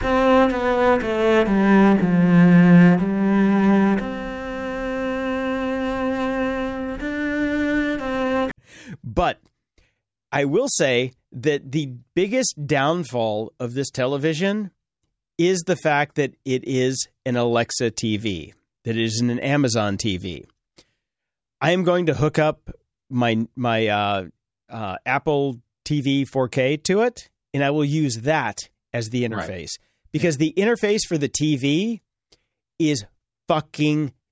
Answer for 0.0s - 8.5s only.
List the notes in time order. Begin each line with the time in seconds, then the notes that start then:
0.03 C4
0.50 B3
1.01 A3
1.46 G3
2.01 F3
2.98 G3
3.99 C4
7.00 D4
7.99 C4